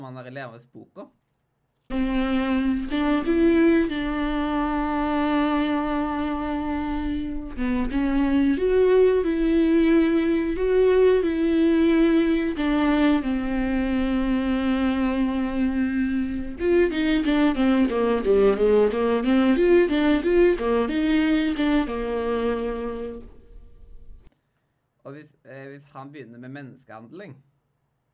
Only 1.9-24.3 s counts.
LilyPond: \new Staff \with { instrumentName = "viola" } { \time 4/4 \tempo 4 = 90 c'4. d'8 e'4 d'4~ | d'1~ | d'8 b8 cis'4 fis'4 e'4~ | e'4 fis'4 e'2 |
d'4 c'2.~ | c'2 f'8 dis'8 d'8 c'8 | ais8 g8 gis8 ais8 c'8 f'8 d'8 f'8 | ais8 dis'4 d'8 ais2 | }